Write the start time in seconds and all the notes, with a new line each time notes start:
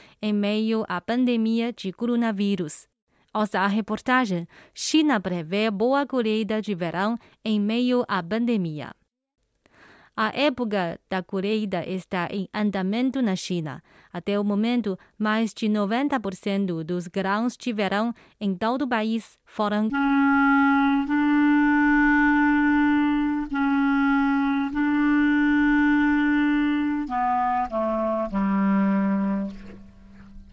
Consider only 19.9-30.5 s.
19.90 C#4
21.06 D4
23.51 C#4
24.72 D4
27.07 B3
27.69 A3
28.30 G3